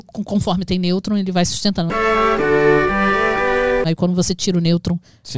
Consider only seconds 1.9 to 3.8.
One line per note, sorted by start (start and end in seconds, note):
1.90 2.39 A3
1.90 2.14 A4
1.90 2.37 C#5
1.90 2.38 E5
2.14 2.38 G4
2.37 2.87 D3
2.37 2.89 F#4
2.37 2.86 A4
2.37 3.84 D5
2.89 3.13 G3
2.89 3.84 G4
2.89 3.84 B4
3.13 3.38 A3
3.38 3.84 B3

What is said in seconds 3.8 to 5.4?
Aí quando você tira o nêutron Sim.